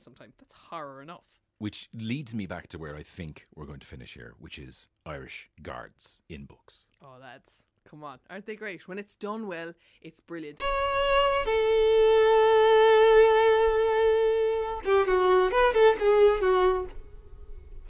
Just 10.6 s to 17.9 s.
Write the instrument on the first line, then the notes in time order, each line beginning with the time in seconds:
violin
10.60 C#5
11.45 A4
14.85 G4
15.07 F#4
15.51 B4
15.74 A4
15.99 G#4
16.40 F#4